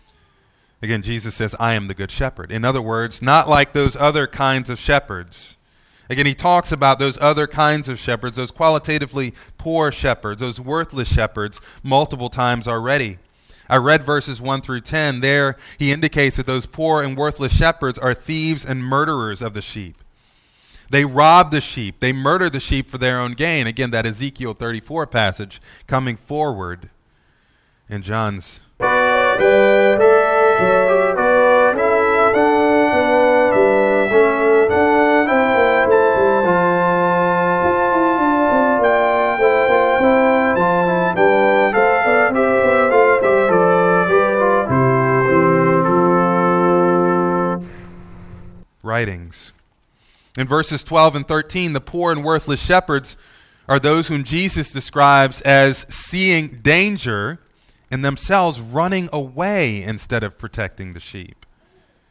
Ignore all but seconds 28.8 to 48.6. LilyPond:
<<
  \new Staff \with { instrumentName = "trumpet" } { \time 4/4 \tempo 4 = 102 d''4 g''4 e''2 | d''4 e''4 fis''2 | e''2 fis''4 g''4 | a''1~ |
a''4 g''2. | a''4 g''4 f''4 e''4 | f''8 e''8 d''2 c''4~ | c''4 a'2. | }
  \new Staff \with { instrumentName = "horn" } { \time 4/4 b'8 cis''8 d''2 cis''4 | b'4 a'2 b'4~ | b'4 a'2 c''4~ | c''1 |
d''2 c''2~ | c''4 b'4 c''8 d''8 c''4~ | c''2 b'4 g'4~ | g'4 f'2. | }
  \new Staff \with { instrumentName = "trombone" } { \time 4/4 fis'4 b'4 a'4. g'8 | fis'4 e'4 d'2~ | d'4 cis'4 d'4 e'4~ | e'4 f'2.~ |
f'2 e'8 f'8 e'4 | f'8 e'8 d'4 a'4 g'4 | f'8 g'8 a'4 g'8 f'8 e'4 | c'1 | }
  \new Staff \with { instrumentName = "tuba" } { \time 4/4 b4 g4 a4 fis4 | b4 cis'4 d'4 b4 | g4 a4 d'4 c'8 ais8 | a8 g8 f2 f'8 e'8 |
d'8 c'8 ais4 a8 ais8 c'4 | f4 g4 a8 b8 c'8 b8 | a8 g8 f4 g4 c4 | e4 f2. | }
>>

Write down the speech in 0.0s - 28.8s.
Again, Jesus says, I am the good shepherd. In other words, not like those other kinds of shepherds Again, he talks about those other kinds of shepherds, those qualitatively poor shepherds, those worthless shepherds, multiple times already. I read verses 1 through 10. There, he indicates that those poor and worthless shepherds are thieves and murderers of the sheep. They rob the sheep, they murder the sheep for their own gain. Again, that Ezekiel 34 passage coming forward in John's